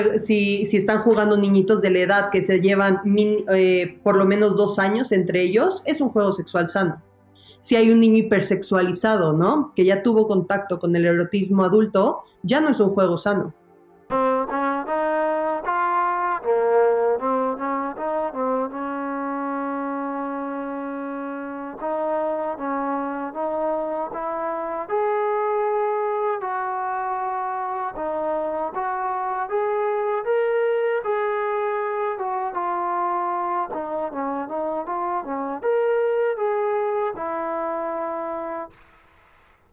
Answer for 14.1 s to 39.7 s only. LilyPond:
\new Staff \with { instrumentName = "trombone" } { \time 4/4 \tempo 4 = 78 c'8 cis'8 dis'4 f'4 ais4 | c'8 cis'8 dis'8 c'8 cis'2~ | cis'2 dis'4 cis'4 | dis'4 e'4 gis'2 |
fis'2 dis'4 fis'4 | gis'4 ais'4 gis'4. fis'8 | f'4. dis'8 cis'8 dis'8 f'8 cis'8 | ais'4 gis'4 e'2 | }